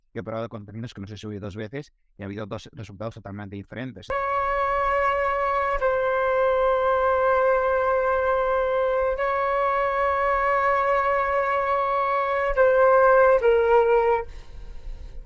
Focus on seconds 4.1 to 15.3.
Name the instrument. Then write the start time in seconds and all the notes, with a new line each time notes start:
flute
4.10 C#5
5.80 C5
9.17 C#5
12.55 C5
13.41 A#4